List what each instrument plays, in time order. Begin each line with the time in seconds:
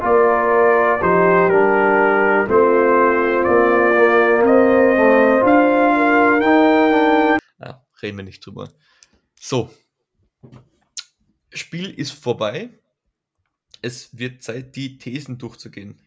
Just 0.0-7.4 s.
0.00 tuba A#3, trombone F4, horn A#4, trumpet D5
1.00 tuba F3, trombone D#4, horn G4, trumpet C5
1.48 tuba G3, trombone D4, trumpet A#4
2.47 tuba A3, trombone C4, horn F4, trumpet C5
3.43 tuba A#3, trumpet D5
3.97 trombone A#3
4.42 tuba C4, horn C5, trumpet D#5
4.95 trombone A3
5.40 tuba D4, trombone F4
5.46 trumpet F5
5.95 horn A#4
6.40 tuba D#4, trombone D#4, trumpet G5
6.90 trombone D4